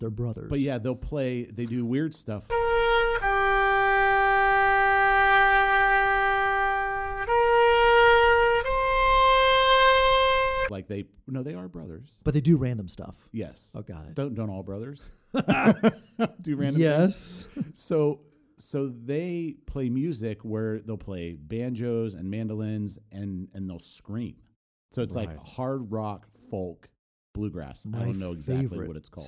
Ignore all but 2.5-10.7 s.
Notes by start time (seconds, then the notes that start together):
2.50 A#4
3.21 G4
7.27 A#4
8.64 C5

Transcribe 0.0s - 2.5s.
They're brothers. But yeah, they'll play, they do weird stuff